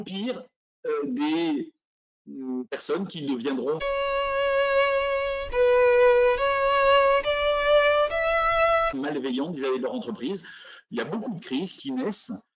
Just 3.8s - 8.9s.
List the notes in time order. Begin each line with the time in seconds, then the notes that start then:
3.80 C#5
5.51 B4
6.37 C#5
7.24 D5
8.09 E5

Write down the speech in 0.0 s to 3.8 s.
pire euh, des euh, personnes qui deviendront